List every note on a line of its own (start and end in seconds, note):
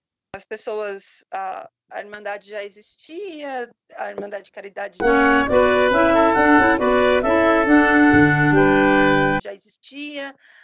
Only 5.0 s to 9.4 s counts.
5.00 5.45 A#3
5.00 5.47 C#4
5.00 5.49 C#5
5.00 5.44 F#5
5.47 5.91 B3
5.47 5.92 F#4
5.47 6.14 B4
5.47 5.91 D5
5.91 6.34 C#4
5.91 6.36 E4
5.91 6.33 E5
6.14 6.79 A4
6.33 6.58 D4
6.33 6.77 F#5
6.39 6.59 D4
6.59 6.79 C#4
6.59 6.78 E4
6.78 7.23 B3
6.78 7.21 F#4
6.78 7.22 B4
6.78 7.21 D5
7.21 7.67 C#4
7.21 7.65 E4
7.21 8.54 A4
7.21 7.65 E5
7.65 9.40 D4
7.65 8.10 D4
7.65 8.54 F#5
8.12 8.51 D3
8.51 9.38 G3
8.51 9.40 B4
8.51 9.40 G5